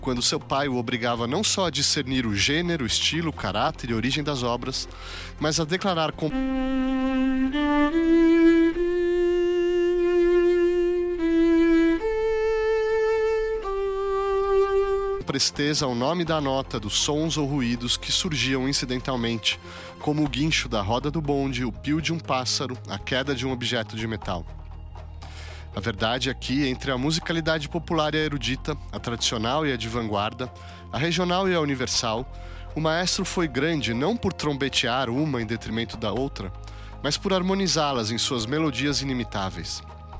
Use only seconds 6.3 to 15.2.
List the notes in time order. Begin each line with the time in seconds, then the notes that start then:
6.30 C4
7.52 D4
7.91 E4
8.75 F4
11.18 E4
11.99 A4
13.63 G4